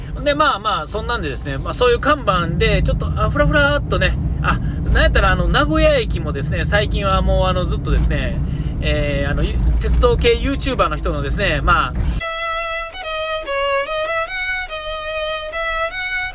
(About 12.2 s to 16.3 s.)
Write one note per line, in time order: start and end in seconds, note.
12.20 12.92 E5
12.93 13.02 F#5
13.02 13.44 D#5
13.45 13.86 C#5
13.86 14.06 D#5
14.06 14.27 E5
14.27 14.68 F#5
14.68 15.51 D#5
15.52 15.90 E5
15.90 16.32 F#5